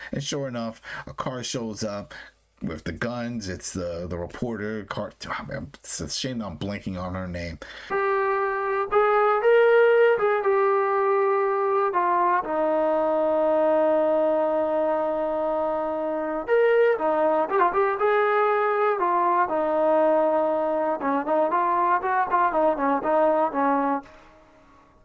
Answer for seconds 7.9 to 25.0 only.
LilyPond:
\new Staff \with { instrumentName = "trombone" } { \time 4/4 \tempo 4 = 119 g'2 gis'4 ais'4~ | ais'8 gis'8 g'2. | f'4 dis'2.~ | dis'1~ |
dis'4 ais'4 dis'4 g'16 f'16 g'8 | gis'2 f'4 dis'4~ | dis'2 cis'8 dis'8 f'4 | fis'8 f'8 dis'8 cis'8 dis'4 cis'4 | }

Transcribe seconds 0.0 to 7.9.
And sure enough, a car shows up with the guns. It's the the reporter. Car. oh, it's a shame I'm blanking on her name.